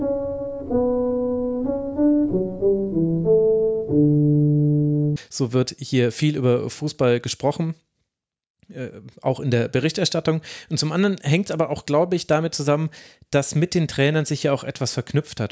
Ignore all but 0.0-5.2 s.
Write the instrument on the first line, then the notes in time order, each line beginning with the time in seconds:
tuba
0.00 C#4
0.70 B3
1.64 C#4
1.96 D4
2.31 F#3
2.60 G3
2.92 E3
3.24 A3
3.89 D3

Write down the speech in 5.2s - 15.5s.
So wird hier viel über Fußball gesprochen. Äh, auch in der Berichterstattung. Und zum anderen hängt es aber auch, glaube ich, damit zusammen, dass mit den Trainern sich ja auch etwas verknüpft hat.